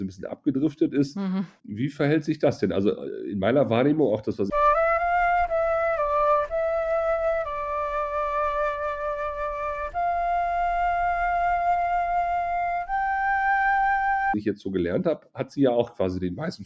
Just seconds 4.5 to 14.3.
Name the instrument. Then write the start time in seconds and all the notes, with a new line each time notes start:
flute
4.51 D5
4.74 E5
4.98 F5
5.48 E5
5.97 D5
6.49 E5
7.45 D5
9.93 F5
12.86 G5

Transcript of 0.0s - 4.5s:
ein bisschen abgedriftet ist. Mhm. Wie verhält sich das denn? Also äh, in meiner Wahrnehmung, auch das, was